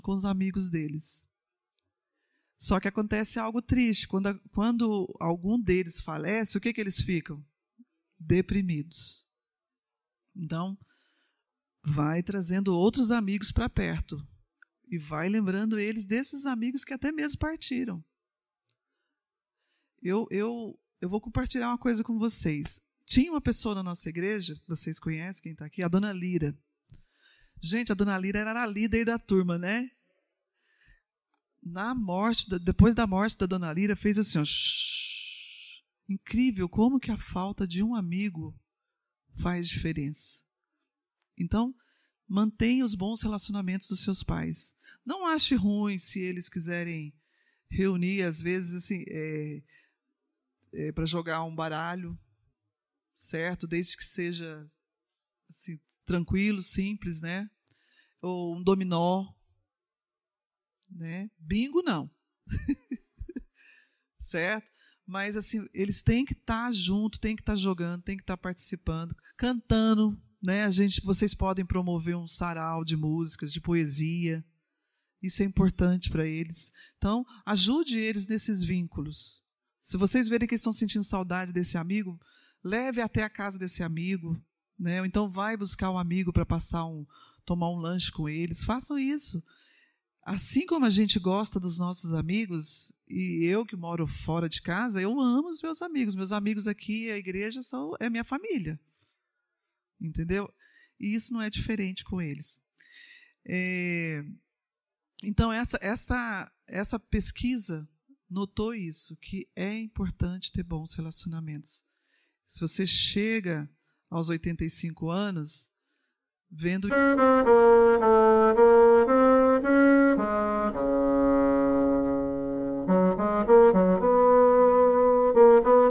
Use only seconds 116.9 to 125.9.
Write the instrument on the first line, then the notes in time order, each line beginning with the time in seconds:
bassoon
116.90 C#4
117.16 C4
117.44 A#3
118.00 A3
118.55 A#3
119.06 C4
119.62 C#4
120.17 G#3
120.72 C#3
122.86 F#3
123.17 G#3
123.47 A#3
123.72 F#3
123.99 B3
125.33 A#3
125.63 B3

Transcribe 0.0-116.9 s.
com os amigos deles. Só que acontece algo triste. Quando, quando algum deles falece, o que, que eles ficam? Deprimidos. Então, vai trazendo outros amigos para perto e vai lembrando eles desses amigos que até mesmo partiram. Eu, eu, eu vou compartilhar uma coisa com vocês. Tinha uma pessoa na nossa igreja, vocês conhecem quem está aqui, a dona Lira. Gente, a dona Lira era a líder da turma, né? Na morte, depois da morte da dona Lira, fez assim, ó, shh. incrível como que a falta de um amigo faz diferença. Então, mantenha os bons relacionamentos dos seus pais. Não ache ruim se eles quiserem reunir, às vezes, assim, é, é, para jogar um baralho, certo? Desde que seja assim, tranquilo, simples, né? Ou um dominó, né? Bingo não, certo? Mas assim, eles têm que estar tá junto, têm que estar tá jogando, têm que estar tá participando, cantando, né? A gente, vocês podem promover um sarau de músicas, de poesia. Isso é importante para eles. Então, ajude eles nesses vínculos. Se vocês verem que estão sentindo saudade desse amigo, leve até a casa desse amigo, né? Ou então vai buscar um amigo para passar um tomar um lanche com eles. Façam isso. Assim como a gente gosta dos nossos amigos, e eu que moro fora de casa, eu amo os meus amigos. Meus amigos aqui, a igreja, são, é minha família. Entendeu? E isso não é diferente com eles. É, então, essa, essa, essa pesquisa notou isso, que é importante ter bons relacionamentos. Se você chega aos 85 anos vendo